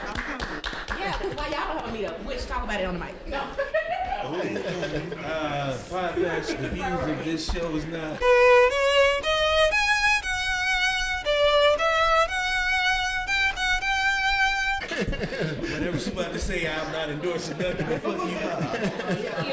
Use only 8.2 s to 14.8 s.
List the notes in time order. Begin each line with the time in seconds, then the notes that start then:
8.20 B4
8.70 C#5
9.23 D#5
9.71 G#5
10.22 F#5
11.25 D5
11.78 E5
12.27 F#5
13.26 G5
13.56 F#5
13.80 G5